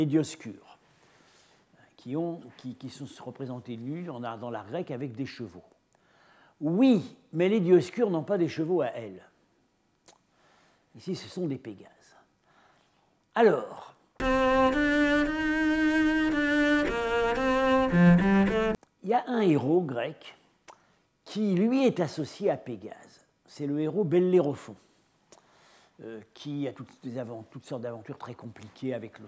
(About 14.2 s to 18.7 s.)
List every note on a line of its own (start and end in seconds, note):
14.20 14.73 C4
14.73 15.26 D4
15.26 16.32 D#4
16.32 16.85 D4
16.88 17.36 A#3
17.36 17.89 C4
17.91 18.18 F3
18.20 18.47 G3
18.48 18.75 A3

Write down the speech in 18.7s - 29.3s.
il y a un héros grec qui, lui, est associé à Pégase. C'est le héros Bellérophon, euh, qui a toutes, sortes d'aventures très compliquées avec le